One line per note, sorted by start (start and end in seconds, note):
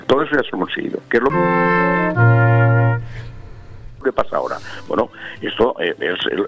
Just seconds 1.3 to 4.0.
1.30 2.15 F3
1.30 1.73 C4
1.30 2.14 A4
1.30 2.13 C5
1.74 1.95 C#4
1.95 2.14 D#4
2.14 2.98 A#2
2.14 2.97 C#4
2.14 2.97 F4
2.14 3.01 A#4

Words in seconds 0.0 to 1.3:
Todo eso ya se ha conseguido. ¿Qué es lo